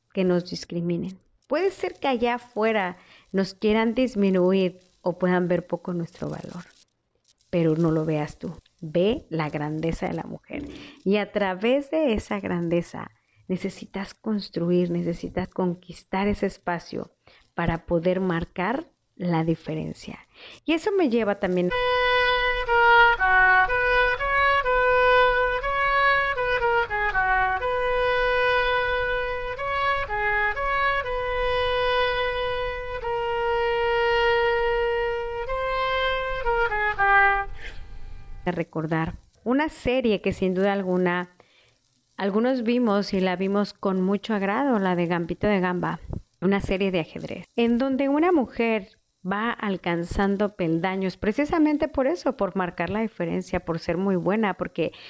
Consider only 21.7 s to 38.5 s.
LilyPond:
\new Staff \with { instrumentName = "oboe" } { \time 4/4 \tempo 4 = 122 b'2 ais'4 fis'4 | b'4 cis''4 b'2 | cis''4. b'8 ais'8 gis'8 fis'4 | b'1 |
cis''4 gis'4 cis''4 b'4~ | b'2. ais'4~ | ais'1 | c''2 ais'8 gis'8 g'4 | }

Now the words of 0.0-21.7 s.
que nos discriminen. Puede ser que allá afuera nos quieran disminuir o puedan ver poco nuestro valor. Pero no lo veas tú. Ve la grandeza de la mujer. Y a través de esa grandeza necesitas construir, necesitas conquistar ese espacio para poder marcar la diferencia. Y eso me lleva también